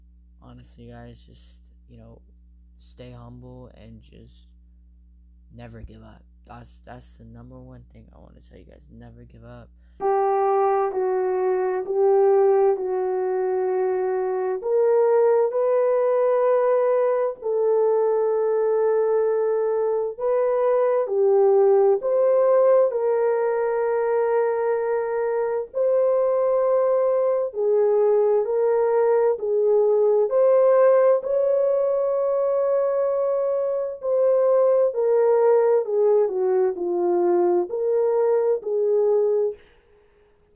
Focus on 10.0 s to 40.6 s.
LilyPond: \new Staff \with { instrumentName = "horn" } { \time 4/4 \tempo 4 = 65 g'4 fis'4 g'4 fis'4~ | fis'4 ais'4 b'2 | a'2. b'4 | g'4 c''4 ais'2~ |
ais'4 c''2 gis'4 | ais'4 gis'4 c''4 cis''4~ | cis''2 c''4 ais'4 | gis'8 fis'8 f'4 ais'4 gis'4 | }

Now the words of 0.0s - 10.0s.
honestly, guys, just, you know, stay humble and just never give up. That's that's the number one thing I want to tell you guys. Never give up.